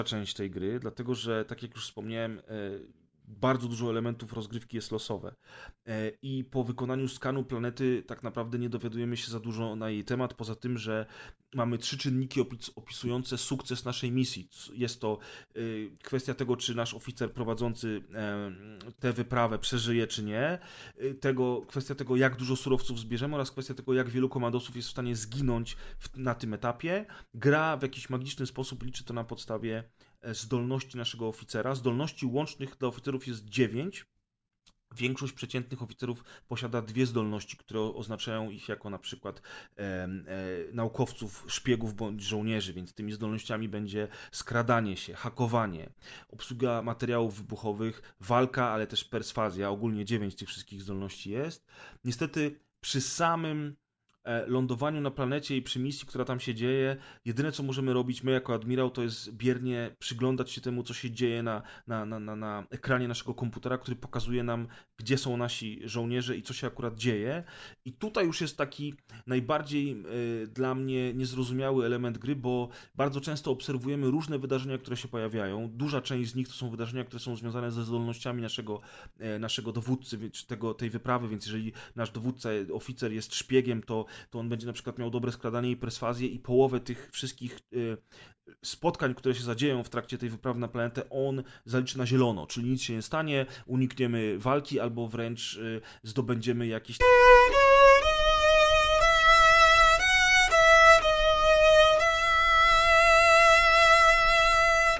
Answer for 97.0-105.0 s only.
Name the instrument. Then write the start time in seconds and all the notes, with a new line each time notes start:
violin
97.00 B4
97.52 C#5
98.01 D#5
99.00 E5
99.99 F#5
100.50 E5
101.00 D#5
101.99 E5